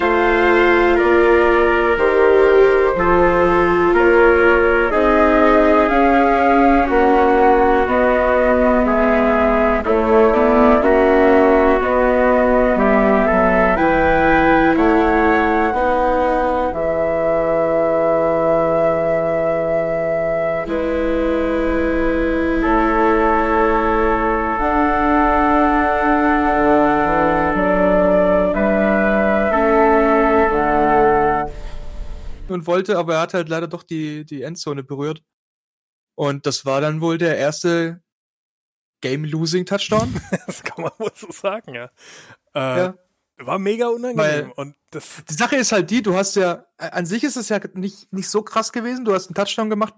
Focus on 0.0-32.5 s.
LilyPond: <<
  \new Staff \with { instrumentName = "flute" } { \time 4/4 \tempo 4 = 61 f''4 d''4 c''2 | cis''4 dis''4 f''4 fis''4 | dis''4 e''4 cis''8 d''8 e''4 | dis''4 e''4 g''4 fis''4~ |
fis''4 e''2.~ | e''4 b'2 cis''4~ | cis''4 fis''2. | d''4 e''2 fis''4 | }
  \new Staff \with { instrumentName = "trumpet" } { \time 4/4 c''4 ais'2 a'4 | ais'4 gis'2 fis'4~ | fis'4 gis'4 e'4 fis'4~ | fis'4 g'8 a'8 b'4 cis''4 |
b'1~ | b'2. a'4~ | a'1~ | a'4 b'4 a'2 | }
  \new Staff \with { instrumentName = "viola" } { \time 4/4 f'2 g'4 f'4~ | f'4 dis'4 cis'2 | b2 a8 b8 cis'4 | b2 e'2 |
dis'4 gis'2.~ | gis'4 e'2.~ | e'4 d'2.~ | d'2 cis'4 a4 | }
  \new Staff \with { instrumentName = "bassoon" } { \time 4/4 a4 ais4 dis4 f4 | ais4 c'4 cis'4 ais4 | b4 gis4 a4 ais4 | b4 g8 fis8 e4 a4 |
b4 e2.~ | e4 gis2 a4~ | a4 d'2 d8 e8 | fis4 g4 a4 d4 | }
>>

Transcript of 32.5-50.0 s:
und wollte, aber er hat halt leider doch die, die Endzone berührt. Und das war dann wohl der erste Game-Losing-Touchdown. das kann man wohl so sagen, ja. Äh, ja. War mega unangenehm. Weil und das die Sache ist halt die, du hast ja, an sich ist es ja nicht, nicht so krass gewesen. Du hast einen Touchdown gemacht,